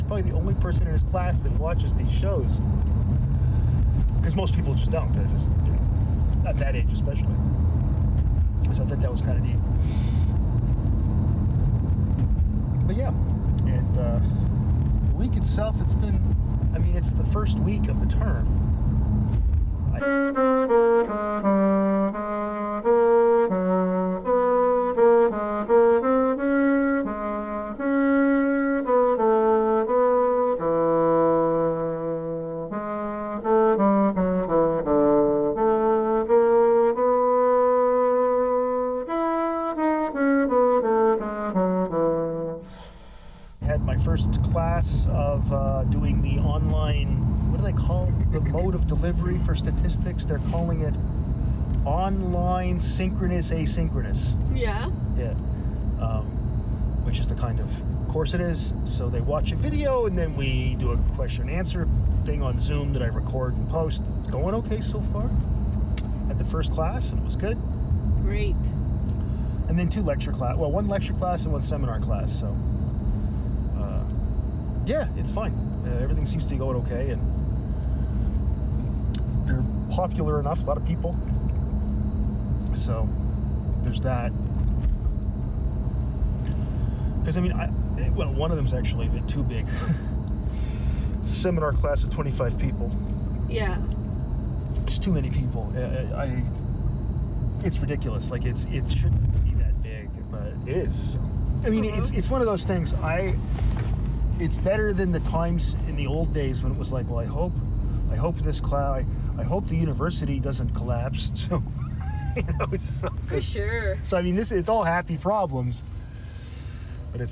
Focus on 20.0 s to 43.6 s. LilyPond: \new Staff \with { instrumentName = "bassoon" } { \time 4/4 \tempo 4 = 85 cis'8 c'8 ais8 gis8 g4 gis4 | ais4 fis4 b4 ais8 gis8 | ais8 c'8 cis'4 gis4 cis'4~ | cis'8 b8 a4 b4 e4~ |
e2 gis4 a8 g8 | fis8 e8 d4 a4 ais4 | b2. e'4 | dis'8 cis'8 b8 a8 gis8 fis8 e4 | }